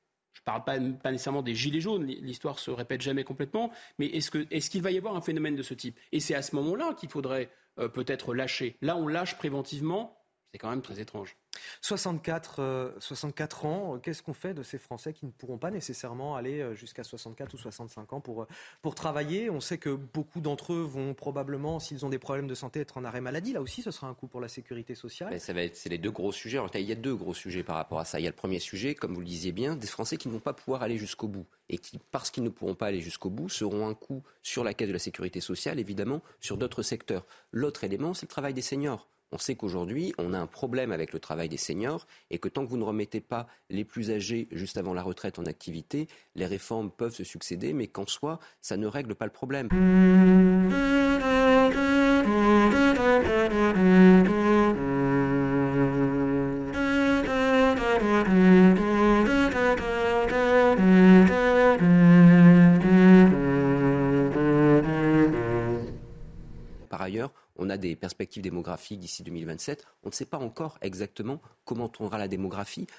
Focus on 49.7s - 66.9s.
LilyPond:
\new Staff \with { instrumentName = "cello" } { \time 4/4 \tempo 4 = 119 fis2 cis'4 c'4 | cis'4 gis4 cis'8 b8 a8 gis8 | fis4 gis4 cis2~ | cis2 cis'4 c'4 |
ais8 gis8 fis4 gis4 cis'8 b8 | ais4 b4 fis4 b4 | f2 fis4 cis4~ | cis4 d4 dis4 ais,4 | }